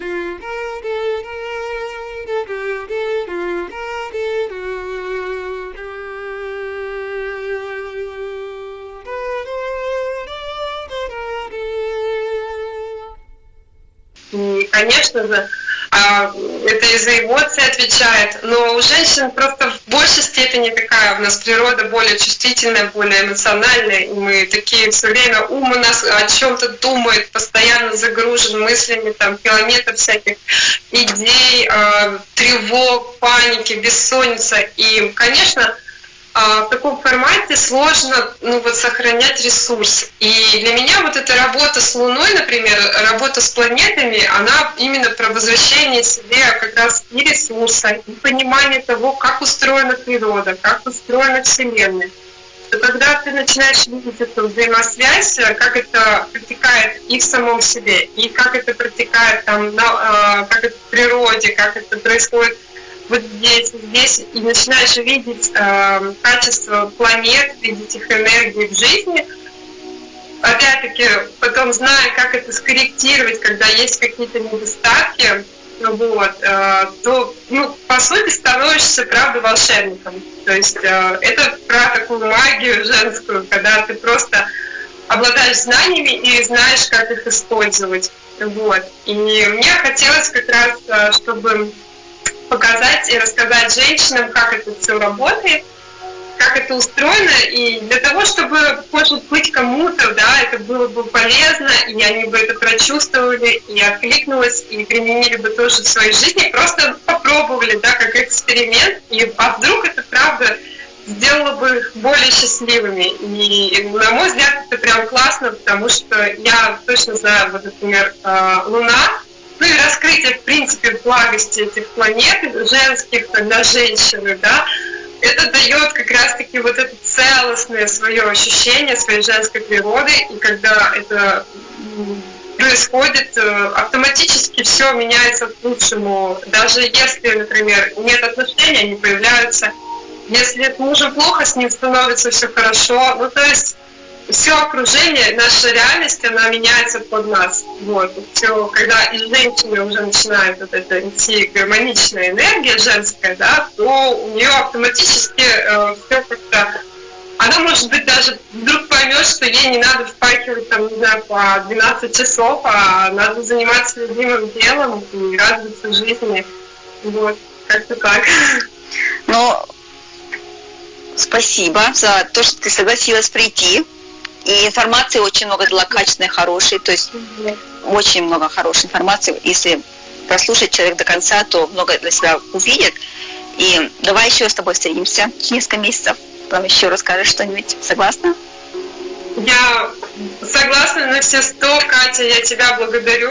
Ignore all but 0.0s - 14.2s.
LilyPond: \new Staff \with { instrumentName = "violin" } { \time 4/4 \tempo 4 = 146 f'4 ais'4 a'4 ais'4~ | ais'4. a'8 g'4 a'4 | f'4 ais'4 a'4 fis'4~ | fis'2 g'2~ |
g'1~ | g'2 b'4 c''4~ | c''4 d''4. c''8 ais'4 | a'1 | }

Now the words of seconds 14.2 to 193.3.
И, конечно же, а, это и за эмоции отвечает, но у женщин просто в большей степени такая, у нас природа более чувствительная, более эмоциональная, и мы такие все время, ум у нас о чем-то думает, постоянно загружен мыслями, там, километр всяких идей, а, тревог, паники, бессонница. И, конечно, в таком формате сложно ну, вот, сохранять ресурс. И для меня вот эта работа с Луной, например, работа с планетами, она именно про возвращение себе как раз и ресурса, и понимание того, как устроена природа, как устроена Вселенная. Что когда ты начинаешь видеть эту взаимосвязь, как это протекает и в самом себе, и как это протекает там, на, а, как это в природе, как это происходит вот здесь, здесь, и начинаешь видеть э, качество планет, видеть их энергии в жизни, опять-таки, потом зная, как это скорректировать, когда есть какие-то недостатки, ну вот, э, то, ну, по сути, становишься, правда, волшебником. То есть э, это про такую магию женскую, когда ты просто обладаешь знаниями и знаешь, как их использовать. Вот. И мне хотелось как раз, э, чтобы показать и рассказать женщинам, как это все работает, как это устроено, и для того, чтобы, может быть, кому-то, да, это было бы полезно, и они бы это прочувствовали, и откликнулось, и применили бы тоже в своей жизни, просто попробовали, да, как эксперимент, и а вдруг это правда сделало бы их более счастливыми. И, на мой взгляд, это прям классно, потому что я точно знаю, вот, например, э, Луна, ну и раскрытие, в принципе, благости этих планет, женских, тогда женщины, да, это дает как раз-таки вот это целостное свое ощущение своей женской природы, и когда это происходит, э, автоматически все меняется к лучшему. Даже если, например, нет отношений, они появляются. Если с мужем плохо, с ним становится все хорошо. Ну, то есть все окружение, наша реальность, она меняется под нас. Вот. Все, когда из женщины уже начинает вот эта идти гармоничная энергия женская, да, то у нее автоматически э, все как-то она, может быть, даже вдруг поймет, что ей не надо впахивать, там, не знаю, по 12 часов, а надо заниматься любимым делом и радоваться жизни. Вот, как-то так. Но спасибо за то, что ты согласилась прийти. И информации очень много дала качественной, хорошей. То есть очень много хорошей информации. Если прослушать человек до конца, то много для себя увидит. И давай еще с тобой встретимся через несколько месяцев. Потом еще расскажешь что-нибудь. Согласна? Я согласна на все сто, Катя, я тебя благодарю.